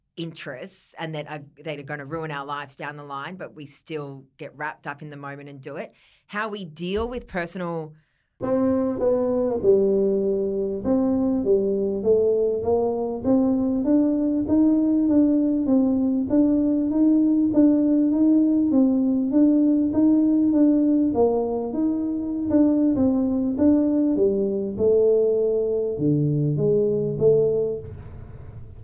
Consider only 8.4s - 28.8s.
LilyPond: \new Staff \with { instrumentName = "tuba" } { \time 4/4 \tempo 4 = 99 c'4 b4 g2 | c'4 g4 a4 ais4 | c'4 d'4 dis'4 d'4 | c'4 d'4 dis'4 d'4 |
dis'4 c'4 d'4 dis'4 | d'4 ais4 dis'4~ dis'16 d'8. | c'4 d'4 g4 a4~ | a4 d4 gis4 a4 | }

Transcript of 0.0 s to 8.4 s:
interests and that are that are going to ruin our lives down the line, but we still get wrapped up in the moment and do it. How we deal with personal